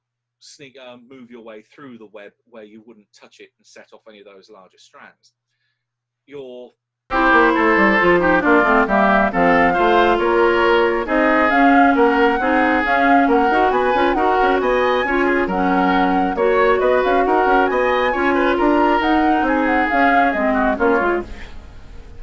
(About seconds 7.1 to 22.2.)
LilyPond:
<<
  \new Staff \with { instrumentName = "flute" } { \time 4/4 \tempo 4 = 136 c''2. d''4 | e''4 f''2 cis''4~ | cis''4 dis''4 f''4 fis''4~ | fis''4 f''4 fis''4 gis''4 |
fis''4 gis''2 fis''4~ | fis''4 cis''4 dis''8 f''8 fis''4 | gis''2 ais''4 fis''4 | gis''8 fis''8 f''4 dis''4 cis''4 | }
  \new Staff \with { instrumentName = "oboe" } { \time 4/4 g'4 a'4. g'8 f'4 | g'4 a'4 c''4 ais'4~ | ais'4 gis'2 ais'4 | gis'2 ais'4 b'4 |
ais'4 dis''4 cis''8 gis'8 ais'4~ | ais'4 cis''4 b'4 ais'4 | dis''4 cis''8 b'8 ais'2 | gis'2~ gis'8 fis'8 f'4 | }
  \new Staff \with { instrumentName = "clarinet" } { \time 4/4 e'2 f'8 dis'8 d'8 c'8 | ais4 c'4 f'2~ | f'4 dis'4 cis'2 | dis'4 cis'4. fis'4 f'8 |
fis'2 f'4 cis'4~ | cis'4 fis'2.~ | fis'4 f'2 dis'4~ | dis'4 cis'4 c'4 cis'8 f'8 | }
  \new Staff \with { instrumentName = "bassoon" } { \time 4/4 c'8 ais8 a8 g8 f4 ais8 a8 | g4 f4 a4 ais4~ | ais4 c'4 cis'4 ais4 | c'4 cis'4 ais8 dis'8 b8 cis'8 |
dis'8 cis'8 b4 cis'4 fis4~ | fis4 ais4 b8 cis'8 dis'8 cis'8 | b4 cis'4 d'4 dis'4 | c'4 cis'4 gis4 ais8 gis8 | }
>>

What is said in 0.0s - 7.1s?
sneak uh, move your way through the web where you wouldn't touch it and set off any of those larger strands. Your